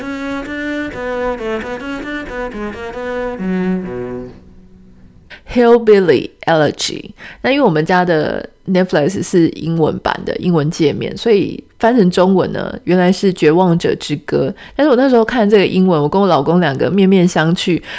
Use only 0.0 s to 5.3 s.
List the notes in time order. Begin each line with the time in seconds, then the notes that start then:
0.00 C#4
0.46 D4
0.93 B3
1.38 A3
1.62 B3
1.80 C#4
2.03 D4
2.29 B3
2.52 G#3
2.73 A#3
2.93 B3
3.38 F#3
3.83 B2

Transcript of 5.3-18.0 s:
《Hillbilly Elegy》。那因为我们家的 Netflix 是英文版的英文界面，所以翻成中文呢，原来是《绝望者之歌》。但是我那时候看这个英文，我跟我老公两个面面相觑，